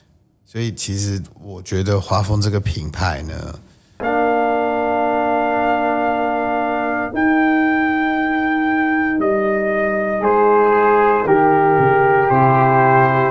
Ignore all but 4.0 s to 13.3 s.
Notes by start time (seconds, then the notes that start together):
4.00 A#3 D4 A#4 F5
7.11 D#4 G5
9.18 G3 D#5
10.20 G#3 G#4 C5
11.25 D#3 G4 A#4
11.78 C#3
12.29 C3 E4 C5